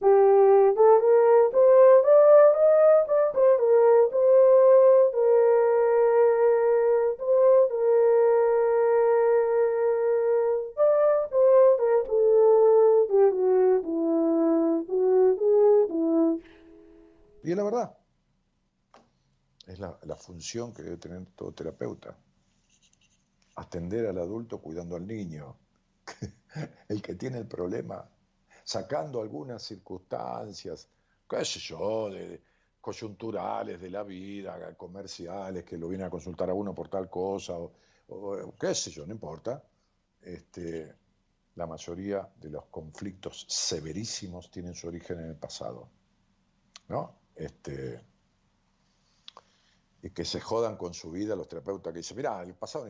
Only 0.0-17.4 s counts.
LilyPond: \new Staff \with { instrumentName = "horn" } { \time 4/4 \tempo 4 = 117 g'4. a'8 ais'4 c''4 | d''4 dis''4 d''8 c''8 ais'4 | c''2 ais'2~ | ais'2 c''4 ais'4~ |
ais'1~ | ais'4 d''4 c''4 ais'8 a'8~ | a'4. g'8 fis'4 e'4~ | e'4 fis'4 gis'4 e'4 | }